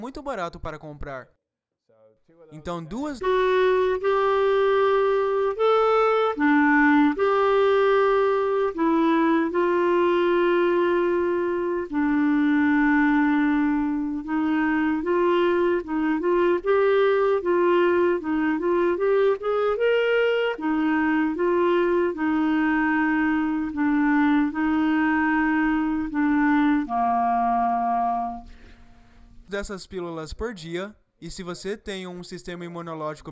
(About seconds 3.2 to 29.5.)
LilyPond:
\new Staff \with { instrumentName = "clarinet" } { \time 4/4 \tempo 4 = 76 fis'4 g'2 a'4 | d'4 g'2 e'4 | f'2. d'4~ | d'2 dis'4 f'4 |
dis'8 f'8 g'4 f'4 dis'8 f'8 | g'8 gis'8 ais'4 dis'4 f'4 | dis'2 d'4 dis'4~ | dis'4 d'4 ais2 | }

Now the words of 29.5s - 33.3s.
dessas pílulas por dia, e se você tem um sistema imunológico